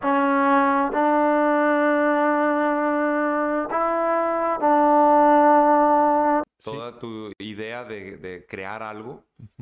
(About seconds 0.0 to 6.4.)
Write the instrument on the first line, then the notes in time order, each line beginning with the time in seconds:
trombone
0.02 C#4
0.92 D4
3.70 E4
4.59 D4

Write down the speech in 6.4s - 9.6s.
toda tu idea de, crear algo,